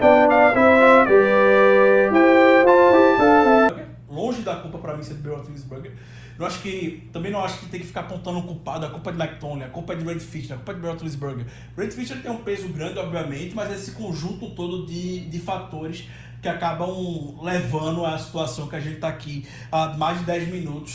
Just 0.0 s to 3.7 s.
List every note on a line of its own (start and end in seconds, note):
0.00 0.54 B3
0.00 0.53 D4
0.00 0.53 D5
0.00 0.27 G5
0.30 0.55 F5
0.54 1.07 C4
0.54 0.79 E4
0.54 1.06 C5
0.54 1.05 E5
0.79 1.06 F4
1.05 2.10 G3
1.05 2.64 G4
1.05 2.12 B4
1.05 2.10 D5
2.10 2.63 E4
2.10 3.18 C5
2.10 2.66 G5
2.63 2.89 F4
2.63 2.93 F4
2.63 3.69 A5
2.90 3.16 E4
2.90 3.19 G4
3.18 3.43 D4
3.18 3.69 A4
3.18 3.45 F5
3.43 3.69 C4
3.43 3.69 E5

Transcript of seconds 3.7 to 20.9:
longe da culpa para mim ser do Brett eu acho que. Também não acho que tem que ficar apontando o culpado. A culpa é de McToney, a culpa é de Red Fisher, a culpa é de Brett Lisberger. Red Fisher tem um peso grande, obviamente, mas esse conjunto todo de, de fatores que acabam levando a situação que a gente está aqui há mais de 10 minutos